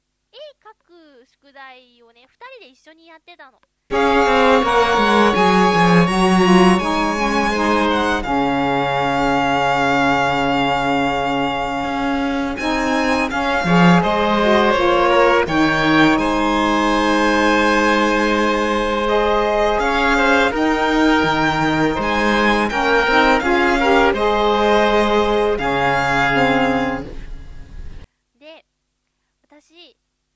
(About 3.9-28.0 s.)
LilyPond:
<<
  \new Staff \with { instrumentName = "violin" } { \time 4/4 \tempo 4 = 83 f''4 fis''4 gis''4 ais''4 | gis''4. fis''8 f''2~ | f''1 | gis''4 f''4 dis''4 cis''4 |
g''4 gis''2.~ | gis''4 dis''4 f''4 g''4~ | g''4 gis''4 g''4 f''4 | dis''2 f''2 | }
  \new Staff \with { instrumentName = "oboe" } { \time 4/4 cis''1~ | cis''4 c''4 gis'2~ | gis'1~ | gis'4. cis''8 c''4. ais'8 |
cis''4 c''2.~ | c''2 cis''8 c''8 ais'4~ | ais'4 c''4 ais'4 gis'8 ais'8 | c''2 gis'2 | }
  \new Staff \with { instrumentName = "saxophone" } { \time 4/4 gis'4 ais'4 gis'4 fis'8 f'8 | dis'8 cis'8 dis'4 cis'2~ | cis'1 | dis'4 cis'8 gis'4 fis'8 f'4 |
dis'1~ | dis'4 gis'2 dis'4~ | dis'2 cis'8 dis'8 f'8 g'8 | gis'2 cis'4 c'4 | }
  \new Staff \with { instrumentName = "cello" } { \time 4/4 cis'8 c'8 ais8 gis8 fis8 f8 fis4 | gis2 cis2~ | cis2. cis'4 | c'4 cis'8 f8 gis4 ais4 |
dis4 gis2.~ | gis2 cis'4 dis'4 | dis4 gis4 ais8 c'8 cis'4 | gis2 cis2 | }
>>